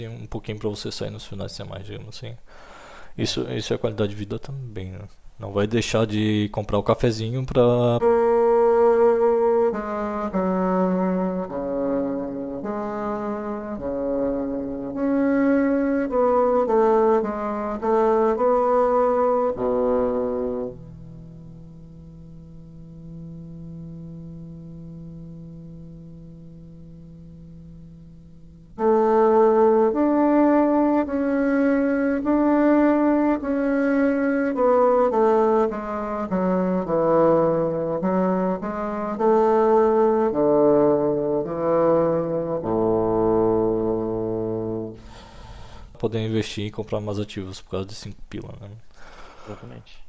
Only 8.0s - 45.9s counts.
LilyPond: \new Staff \with { instrumentName = "bassoon" } { \time 4/4 \tempo 4 = 52 ais4. gis8 fis4 cis4 | gis4 cis4 cis'4 b8 a8 | gis8 a8 b4 b,4 e4~ | e1~ |
e2 a4 d'4 | cis'4 d'4 cis'4 b8 a8 | gis8 fis8 e4 fis8 gis8 a4 | d4 e4 a,2 | }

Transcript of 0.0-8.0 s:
e um pouquinho para você sair nos finais de semana, digamos assim. Isso, isso é qualidade de vida também, né? Não vai deixar de comprar o cafezinho para